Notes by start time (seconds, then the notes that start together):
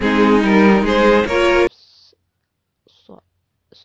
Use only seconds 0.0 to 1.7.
0.00 G#3 C4 D#4 G#4
0.41 G3 D#4 A#4
0.82 G#3 G#4 C5
1.26 A#3 F4 A#4 C#5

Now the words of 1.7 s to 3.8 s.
So, so,